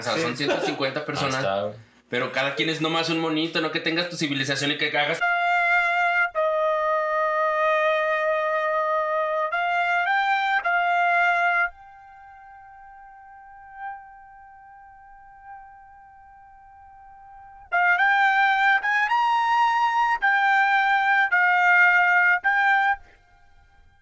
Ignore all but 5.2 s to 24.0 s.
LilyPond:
\new Staff \with { instrumentName = "trumpet" } { \time 4/4 \tempo 4 = 108 f''2 dis''2~ | dis''2.~ dis''8. f''16~ | f''8. g''4 f''2 g''16~ | g''1~ |
g''1~ | g''2~ g''8 f''8 g''4~ | g''8 gis''8 ais''2 g''4~ | g''4 f''2 g''4 | }